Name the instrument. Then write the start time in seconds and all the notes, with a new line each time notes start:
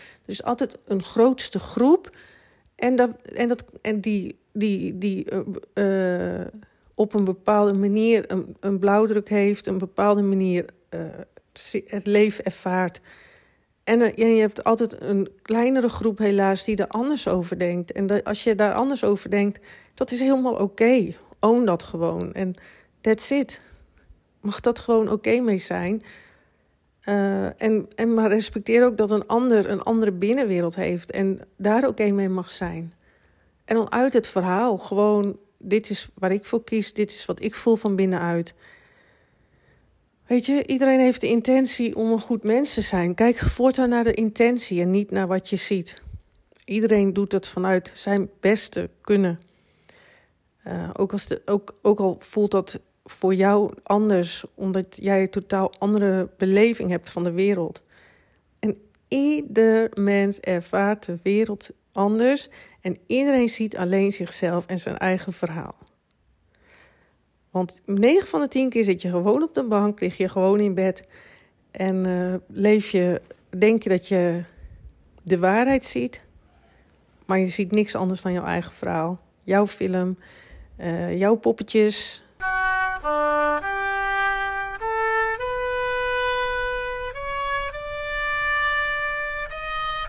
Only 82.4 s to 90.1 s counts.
oboe
82.40 F#4
83.02 D4
83.61 G4
84.80 A4
85.38 B4
87.14 C#5
87.72 D5
89.49 D#5